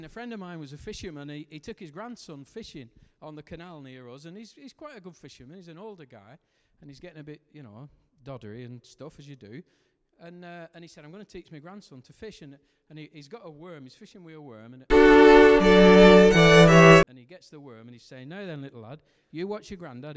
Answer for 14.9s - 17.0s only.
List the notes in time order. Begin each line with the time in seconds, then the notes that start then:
14.90 D4 F#4 A4
15.59 F#3 A4 D5
16.30 E3 A4 D5 F#5
16.67 G4 C#5 E5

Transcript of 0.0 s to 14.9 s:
a friend of mine was a fisherman. He, he took his grandson fishing on the canal near us, and he's, he's quite a good fisherman. He's an older guy, and he's getting a bit, you know, doddery and stuff as you do. And, uh, and he said, I'm going to teach my grandson to fish. And, and he, has got a worm. He's fishing with a worm. And,